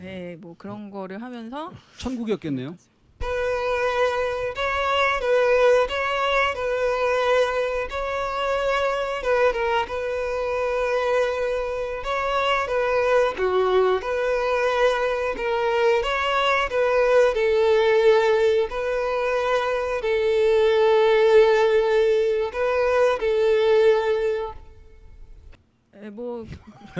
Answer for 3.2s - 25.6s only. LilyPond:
\new Staff \with { instrumentName = "violin" } { \time 4/4 \tempo 4 = 90 b'2 cis''4 b'4 | cis''4 b'2 cis''4~ | cis''4 b'8 ais'8 b'2~ | b'4~ b'16 cis''4 b'4 fis'8.~ |
fis'16 b'2 ais'4 cis''8.~ | cis''16 b'4 a'2 b'8.~ | b'4~ b'16 a'2~ a'8.~ | a'4 b'4 a'2 | }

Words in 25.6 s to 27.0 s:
네, 뭐